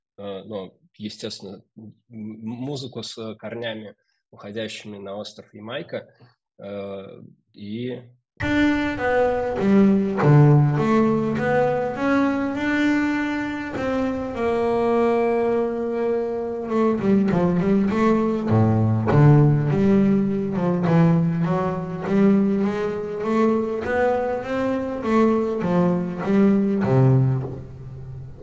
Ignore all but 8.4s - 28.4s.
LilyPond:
\new Staff \with { instrumentName = "double bass" } { \time 4/4 \tempo 4 = 101 d'4 b4 g4 d4 | a4 b4 cis'4 d'4~ | d'4 c'4 ais2~ | ais2 a8 g8 f8 g8 |
a4 a,4 d4 g4~ | g8 f8 e4 fis4 g4 | gis4 a4 b4 c'4 | a4 f4 g4 c4 | }